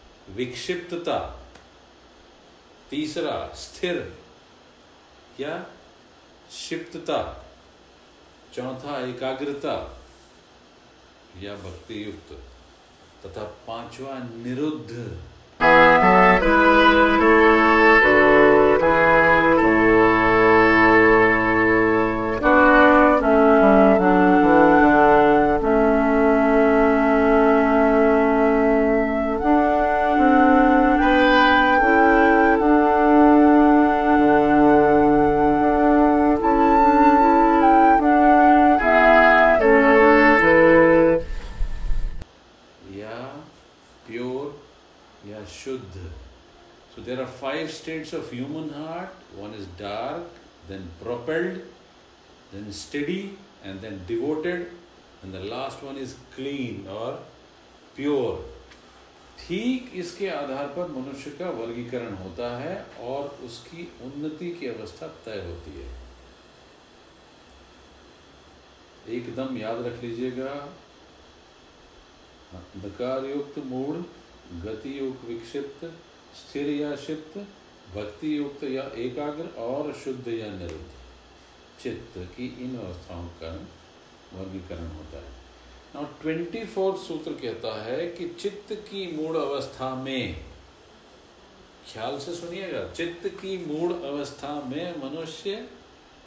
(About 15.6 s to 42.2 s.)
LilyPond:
<<
  \new Staff \with { instrumentName = "flute" } { \time 4/4 \tempo 4 = 75 e''4 b'4 cis''4 b'4~ | b'4 cis''2.~ | cis''8 d''4 e''4 fis''4.~ | fis''8 e''2.~ e''8~ |
e''4~ e''16 fis''2 g''8.~ | g''4~ g''16 fis''2~ fis''8.~ | fis''2 a''4. g''8 | fis''4 e''4 cis''4 b'4 | }
  \new Staff \with { instrumentName = "oboe" } { \time 4/4 gis'8 a'8 b'4 a'2 | gis'4 a'2.~ | a'8 fis'4 a'2~ a'8~ | a'1~ |
a'2.~ a'16 b'8.~ | b'16 a'2.~ a'8.~ | a'1~ | a'4 gis'4 a'2 | }
  \new Staff \with { instrumentName = "clarinet" } { \time 4/4 b4 e'2 fis'4 | e'1~ | e'8 d'4 cis'4 d'4.~ | d'8 cis'2.~ cis'8~ |
cis'4~ cis'16 d'2~ d'8.~ | d'16 e'4 d'2~ d'8.~ | d'2 e'8 d'8 e'4 | d'4 b4 cis'8 d'8 e'4 | }
  \new Staff \with { instrumentName = "bassoon" } { \time 4/4 e8 fis8 gis4 a4 d4 | e4 a,2.~ | a,8 b4 a8 g8 fis8 e8 d8~ | d8 a2.~ a8~ |
a4~ a16 d'4 c'4 b8.~ | b16 cis'4 d'2 d8.~ | d4 d'4 cis'2 | d'4 e'4 a4 e4 | }
>>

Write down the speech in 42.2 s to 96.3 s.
या प्योर या शुद्ध। So there are five states of human heart one is dark then propelled then steady and then devoted and the last one is clean और प्योर ठीक इसके आधार पर मनुष्य का वर्गीकरण होता है और उसकी उन्नति की अवस्था तय होती है। एकदम याद रख लीजिएगा। अंधकार युक्त मूड गति युक्त विक्षिप्त स्थिर या क्षिप्त भक्ति युक्त या एकाग्र और शुद्ध या निरुद्ध। चित्त की इन अवस्थाओं का वर्गीकरण होता है। और ट्वेंटी फोर्थ सूत्र कहता है कि चित्त की मूड अवस्था में, ख्याल से सुनिएगा, चित्त की मूड अवस्था में मनुष्य